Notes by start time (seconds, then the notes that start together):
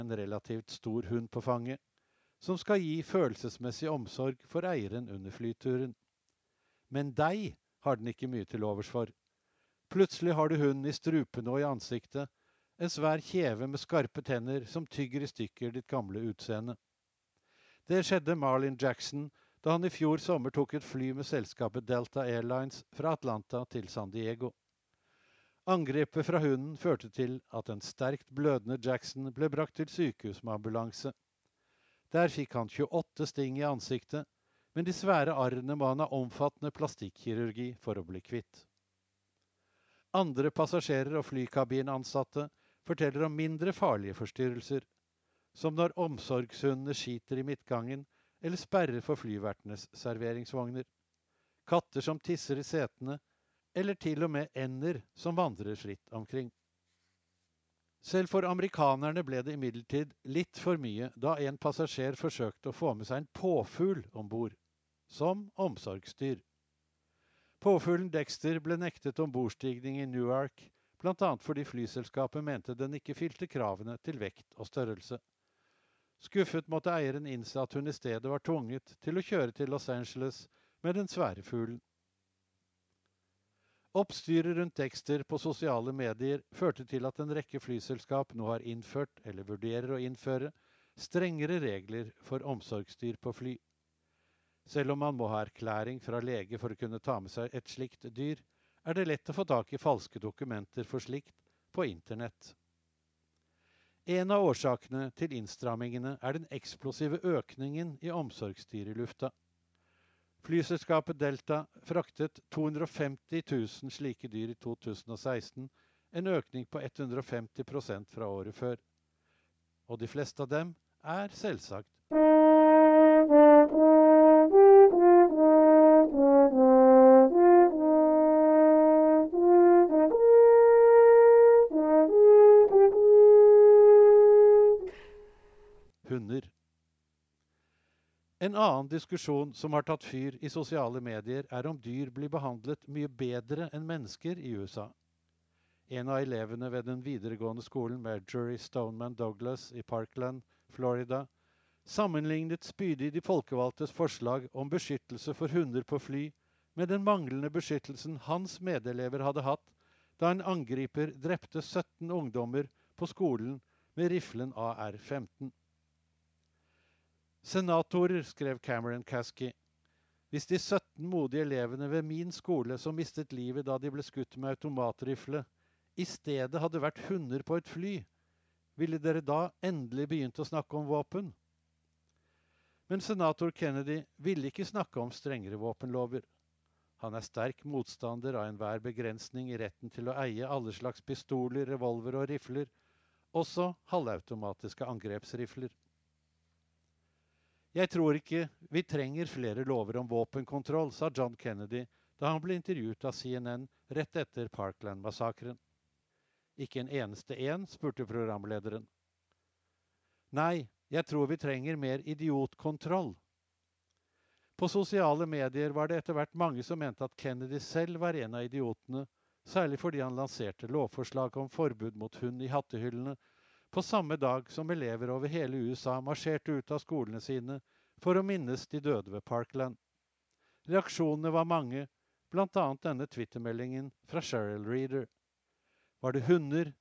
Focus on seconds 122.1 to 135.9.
122.11 D#4
123.28 D4
123.71 D#4
124.50 G4
124.91 F4
125.29 D#4
126.11 C#4
126.49 C4
127.30 F4
127.70 D#4
129.32 F4
129.89 D#4
130.11 A#4
131.71 D#4
132.08 G#4
132.70 G4
132.91 G#4
134.79 F#4